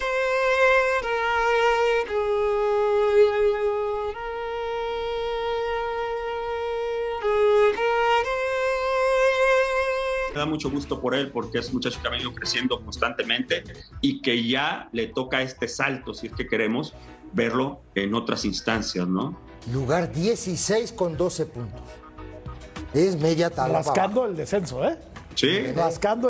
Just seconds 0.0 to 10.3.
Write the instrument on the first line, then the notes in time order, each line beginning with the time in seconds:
violin
0.00 C5
1.02 A#4
2.07 G#4
4.14 A#4
7.21 G#4
7.76 A#4
8.24 C5